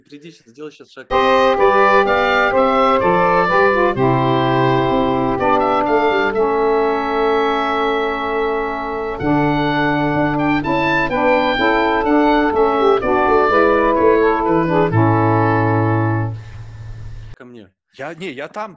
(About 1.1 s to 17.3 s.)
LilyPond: <<
  \new Staff \with { instrumentName = "oboe" } { \time 4/4 \tempo 4 = 126 dis''4 d''4 f''4 e''4 | d''2 c''2~ | c''4 d''8 e''8 f''4 e''4~ | e''1~ |
e''4 fis''2~ fis''8 g''8 | a''4 g''2 fis''4 | e''4 d''2 cis''4 | b'4 a'2. | }
  \new Staff \with { instrumentName = "saxophone" } { \time 4/4 c''4 b'4 d''4 c''4~ | c''4 b'4 g'2~ | g'2 a'2~ | a'1~ |
a'1~ | a'4 b'4 a'2~ | a'8 g'8 fis'4 b'4. a'8~ | a'8 gis'8 e'2. | }
  \new Staff \with { instrumentName = "saxophone" } { \time 4/4 g'1 | a'4 g'8 f'8 e'2~ | e'4 d'2 cis'4~ | cis'1~ |
cis'4 d'2. | e'4 d'4 e'4 d'4 | cis'4 d'4 e'2~ | e'8 d'8 cis'2. | }
  \new Staff \with { instrumentName = "tuba" } { \time 4/4 c'4 g4 b4 c'4 | f4 g4 c2 | c'4 b4 a8 g8 a4~ | a1~ |
a4 d2 d'4 | cis'4 b4 cis'4 d'4 | a4 b8 a8 gis4 a4 | e4 a,2. | }
>>